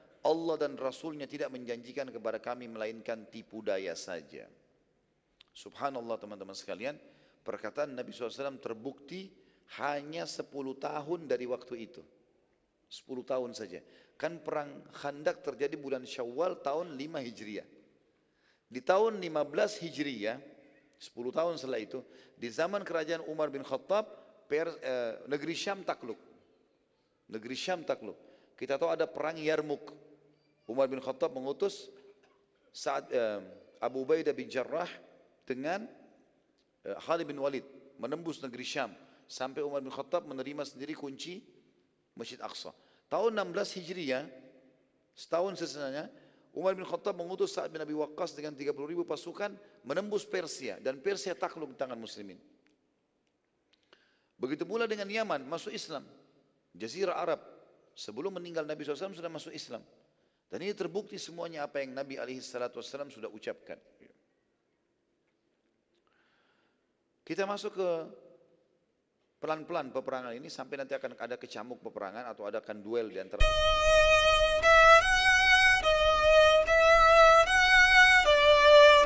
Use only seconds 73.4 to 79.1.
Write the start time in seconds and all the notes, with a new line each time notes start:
73.40 D#5
74.62 E5
75.01 F#5
75.82 D#5
76.67 E5
77.45 F#5
78.25 D5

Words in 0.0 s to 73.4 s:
Allah dan Rasulnya tidak menjanjikan kepada kami melainkan tipu daya saja. Subhanallah teman-teman sekalian, perkataan Nabi SAW terbukti hanya 10 tahun dari waktu itu. 10 tahun saja. Kan perang Khandak terjadi bulan Syawal tahun 5 Hijriah. Di tahun 15 Hijriah, 10 tahun setelah itu, di zaman kerajaan Umar bin Khattab, per, eh, negeri Syam takluk. Negeri Syam takluk. Kita tahu ada perang Yarmuk. Umar bin Khattab mengutus saat uh, Abu Ubaidah bin Jarrah dengan uh, Khalid bin Walid menembus negeri Syam sampai Umar bin Khattab menerima sendiri kunci Masjid Aqsa. Tahun 16 Hijriah, setahun sesudahnya, Umar bin Khattab mengutus Sa'ad bin Abi Waqqas dengan 30 ribu pasukan menembus Persia dan Persia takluk di tangan muslimin. Begitu pula dengan Yaman masuk Islam. Jazirah Arab sebelum meninggal Nabi SAW sudah masuk Islam. Dan ini terbukti semuanya apa yang Nabi SAW sudah ucapkan. Kita masuk ke pelan-pelan peperangan ini sampai nanti akan ada kecamuk peperangan atau ada akan duel di antara